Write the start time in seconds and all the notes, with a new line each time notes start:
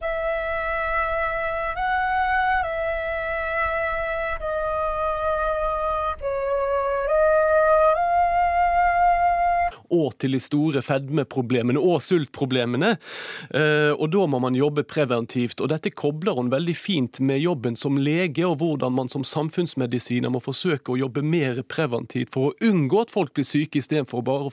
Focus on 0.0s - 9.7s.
0.01 E5
1.75 F#5
2.62 E5
4.39 D#5
6.20 C#5
7.07 D#5
7.94 F5